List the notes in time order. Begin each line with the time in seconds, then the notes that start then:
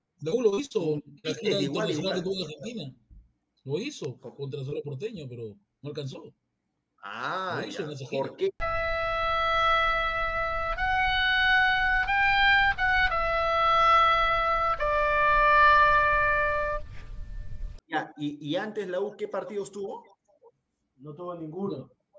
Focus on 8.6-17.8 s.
8.60 E5
10.76 F#5
12.07 G5
12.77 F#5
13.10 E5
14.78 D5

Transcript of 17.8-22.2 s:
Ya, Y, y antes la U, ¿qué partidos tuvo? No tuvo ninguno.